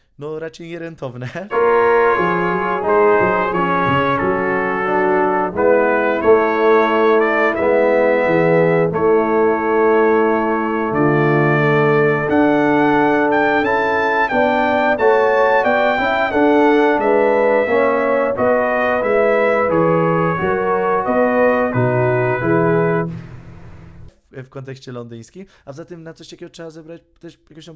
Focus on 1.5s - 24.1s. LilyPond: <<
  \new Staff \with { instrumentName = "trumpet" } { \time 4/4 \tempo 4 = 89 cis''2 c''4 cis''4 | a'2 b'4 cis''4~ | cis''8 d''8 e''2 cis''4~ | cis''2 d''2 |
fis''4. g''8 a''4 g''4 | a''4 g''4 fis''4 e''4~ | e''4 dis''4 e''4 cis''4~ | cis''4 dis''4 b'2 | }
  \new Staff \with { instrumentName = "horn" } { \time 4/4 ais'4 gis'2. | fis'2 e'2~ | e'2 gis'4 e'4~ | e'2 f'4 a'4~ |
a'2. d''4 | cis''4 d''8 e''8 a'4 b'4 | cis''4 b'2. | ais'4 b'4 fis'4 gis'4 | }
  \new Staff \with { instrumentName = "trombone" } { \time 4/4 f'2 dis'4 cis'4~ | cis'4 d'4 b4 a4~ | a4 b2 a4~ | a1 |
d'2 e'4 d'4 | fis'4. e'8 d'2 | cis'4 fis'4 e'4 gis'4 | fis'2 dis'4 e'4 | }
  \new Staff \with { instrumentName = "tuba" } { \time 4/4 ais4 f8 fis8 gis8 fis8 f8 cis8 | fis2 gis4 a4~ | a4 gis4 e4 a4~ | a2 d2 |
d'2 cis'4 b4 | a4 b8 cis'8 d'4 gis4 | ais4 b4 gis4 e4 | fis4 b4 b,4 e4 | }
>>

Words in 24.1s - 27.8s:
w, w kontekście londyńskim, a za tym na coś takiego trzeba zebrać też jakąś tam